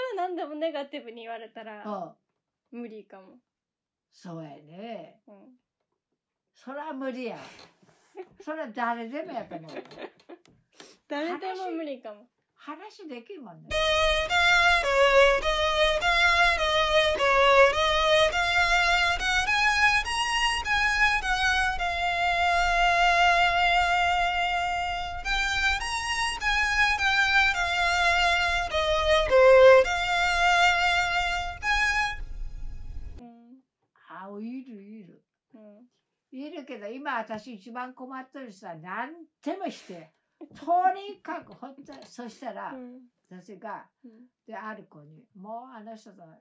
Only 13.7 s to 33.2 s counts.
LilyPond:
\new Staff \with { instrumentName = "violin" } { \time 4/4 \tempo 4 = 104 dis''4 f''4 cis''4 dis''4 | f''4 dis''4 cis''4 dis''4 | f''4. fis''8 gis''4 ais''4 | gis''4 fis''4 f''2~ |
f''1 | g''4 ais''4 gis''4 g''4 | f''2 dis''4 c''4 | f''2. gis''4 | }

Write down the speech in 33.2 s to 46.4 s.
うんあ、いるいる。うんいるけど、今私一番困ってるさ、何でもして。とにかく、ほんと、そしたら、うん私が、うんで、ある子に、もうあの人と